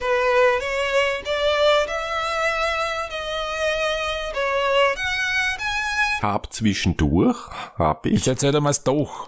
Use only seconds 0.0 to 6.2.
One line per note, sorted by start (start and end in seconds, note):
0.01 0.60 B4
0.60 1.22 C#5
1.25 1.86 D5
1.87 3.09 E5
3.09 4.33 D#5
4.34 4.95 C#5
4.95 5.57 F#5
5.58 6.20 G#5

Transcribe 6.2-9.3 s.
hab zwischendurch, hab ich... Jetzt erzähl dir mal's doch.